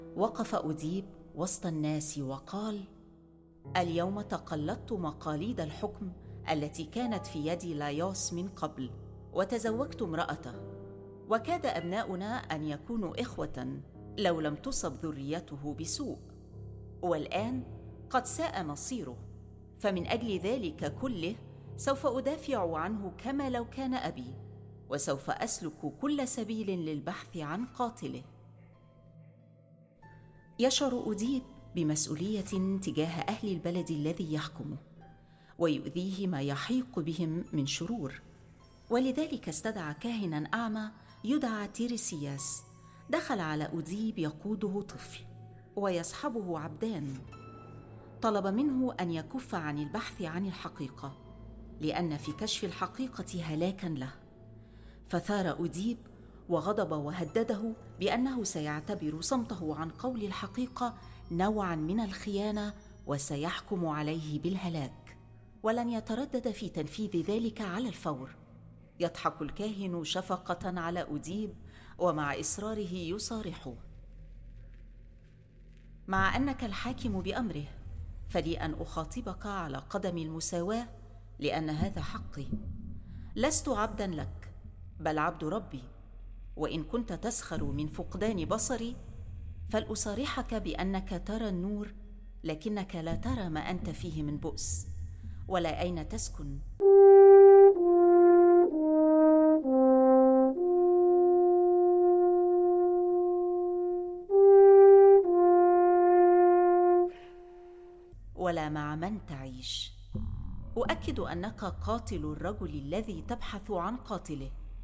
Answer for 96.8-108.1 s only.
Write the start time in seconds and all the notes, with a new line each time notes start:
96.80 G4
97.75 F4
98.70 D#4
99.62 C4
100.55 F4
104.29 G4
105.23 F4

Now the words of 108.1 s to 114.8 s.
ولا مع من تعيش. أؤكد أنك قاتل الرجل الذي تبحث عن قاتله